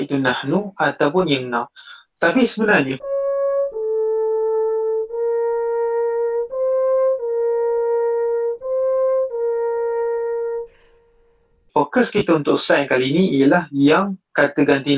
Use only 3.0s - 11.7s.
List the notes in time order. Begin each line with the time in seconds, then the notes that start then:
3.00 C#5
3.72 A4
5.09 A#4
6.50 C5
7.19 A#4
8.61 C5
9.30 A#4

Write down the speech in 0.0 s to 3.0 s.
itu nahnu ataupun yang na. Tapi sebenarnya